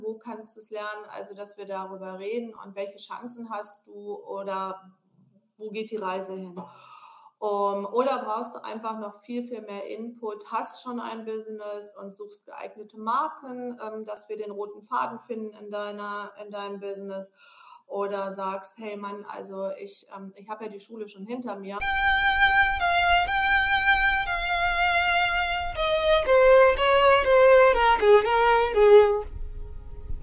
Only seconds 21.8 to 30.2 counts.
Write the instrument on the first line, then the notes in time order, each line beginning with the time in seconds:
violin
21.80 G5
22.79 F5
23.27 G5
24.26 F5
25.75 D#5
26.26 C5
26.77 C#5
27.24 C5
27.73 A#4
28.00 G#4
28.24 A#4
28.73 G#4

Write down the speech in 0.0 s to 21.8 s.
Wo kannst du es lernen? Also, dass wir darüber reden und welche Chancen hast du oder wo geht die Reise hin? Um, oder brauchst du einfach noch viel, viel mehr Input, hast schon ein Business und suchst geeignete Marken, ähm, dass wir den roten Faden finden in, deiner, in deinem Business. Oder sagst, hey Mann, also ich, ähm, ich habe ja die Schule schon hinter mir,